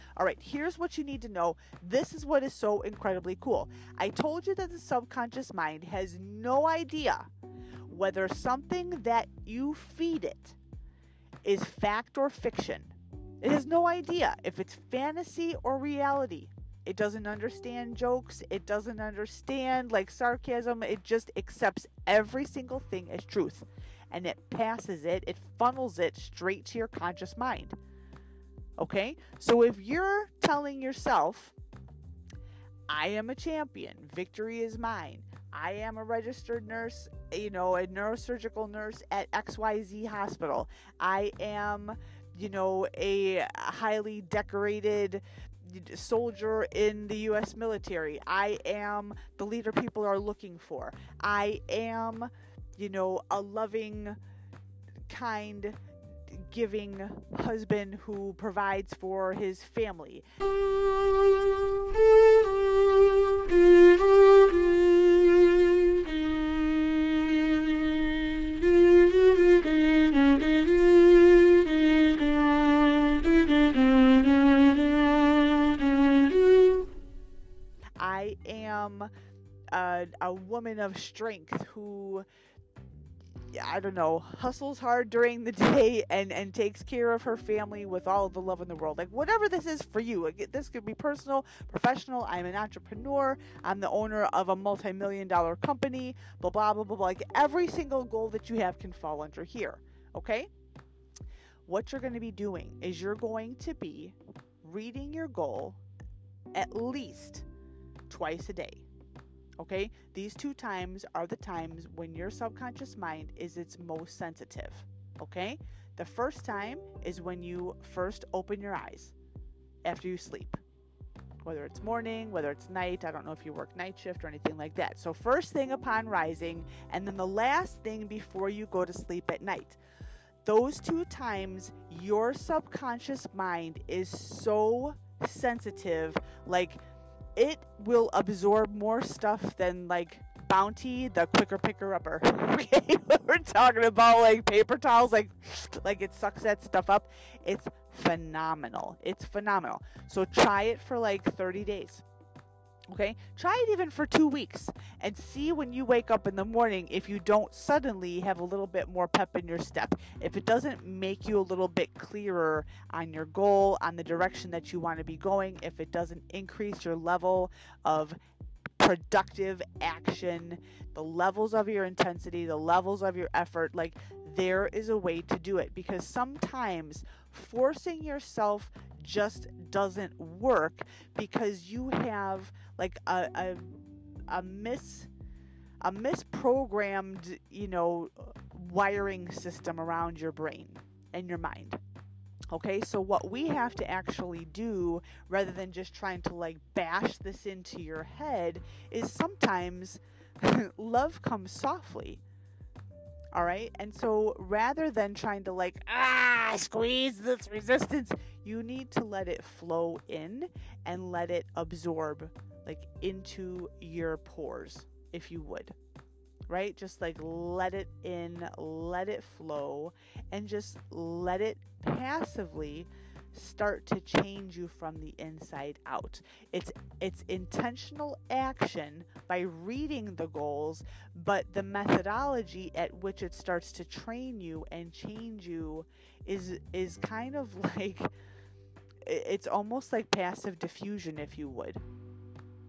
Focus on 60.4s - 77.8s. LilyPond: \new Staff \with { instrumentName = "viola" } { \time 4/4 \tempo 4 = 117 g'2. a'4 | g'2 f'4 g'4 | f'2. dis'4~ | dis'1 |
f'4 fis'8 f'8 dis'4 cis'8 dis'8 | f'2 dis'4 d'4~ | d'4 e'8 d'8 c'4 cis'4 | d'2 cis'4 fis'4 | }